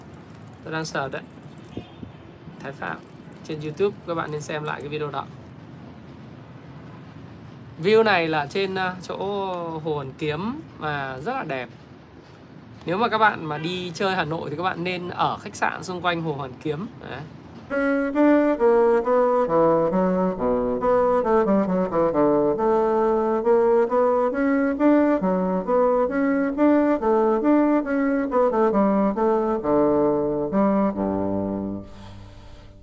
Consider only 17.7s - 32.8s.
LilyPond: \new Staff \with { instrumentName = "bassoon" } { \time 4/4 \tempo 4 = 136 cis'4 d'4 ais4 b4 | e4 fis4 b,4 b4 | a8 g8 fis8 e8 d4 a4~ | a4 ais4 b4 cis'4 |
d'4 fis4 b4 cis'4 | d'4 a4 d'4 cis'4 | b8 a8 g4 a4 d4~ | d4 g4 g,2 | }